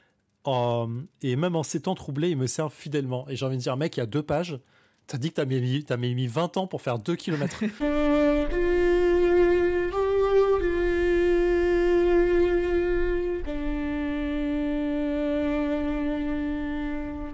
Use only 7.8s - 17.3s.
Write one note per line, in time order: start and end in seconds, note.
7.80 8.48 D4
8.51 9.92 F4
9.92 10.60 G4
10.60 13.42 F4
13.45 17.33 D4